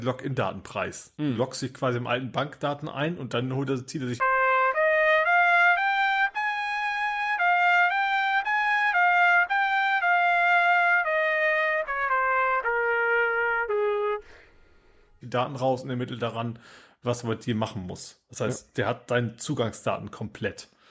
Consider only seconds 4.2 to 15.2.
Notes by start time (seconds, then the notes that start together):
4.20 C5
4.74 D#5
5.25 F5
5.76 G5
6.34 G#5
7.38 F5
7.90 G5
8.44 G#5
8.93 F5
9.49 G5
10.01 F5
11.04 D#5
11.87 C#5
12.09 C5
12.64 A#4
13.68 G#4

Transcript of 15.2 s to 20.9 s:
die Daten raus und ermittelt daran, was man mit dir machen muss. Das heißt, ja. der hat deine Zugangsdaten komplett